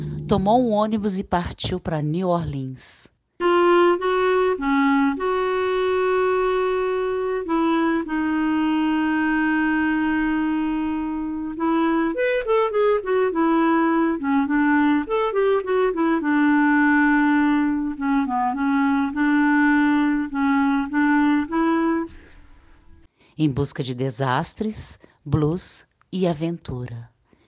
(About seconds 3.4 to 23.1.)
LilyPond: \new Staff \with { instrumentName = "clarinet" } { \time 4/4 \tempo 4 = 103 f'4 fis'4 cis'4 fis'4~ | fis'2. e'4 | dis'1~ | dis'2 e'4 b'8 a'8 |
gis'8 fis'8 e'4. cis'8 d'4 | a'8 g'8 fis'8 e'8 d'2~ | d'4 cis'8 b8 cis'4 d'4~ | d'4 cis'4 d'4 e'4 | }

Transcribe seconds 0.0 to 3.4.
tomou um ônibus e partiu para New Orleans,